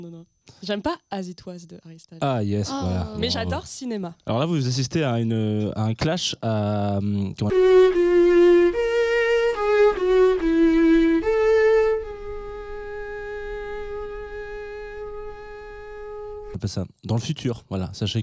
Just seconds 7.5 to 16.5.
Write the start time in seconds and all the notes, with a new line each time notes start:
7.50 F#4
7.93 F4
8.73 A#4
9.54 G#4
9.96 F#4
10.40 E4
11.22 A4
12.03 G#4